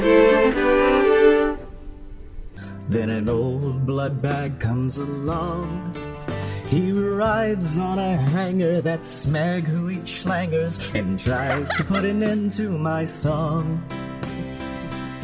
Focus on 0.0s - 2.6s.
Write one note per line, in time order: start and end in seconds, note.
0.00 0.51 A3
0.00 0.28 E4
0.00 0.53 A4
0.00 0.52 C5
0.30 0.41 D4
0.41 0.53 C4
0.53 0.78 B3
0.53 1.56 D4
0.53 1.57 G4
0.53 1.03 B4
0.80 1.04 C4
1.03 1.56 D4
1.03 1.54 A4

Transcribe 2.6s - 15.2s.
Then an old blood bag comes along. He rides on a hanger that's Smeg who slangers and tries to put an end to my song.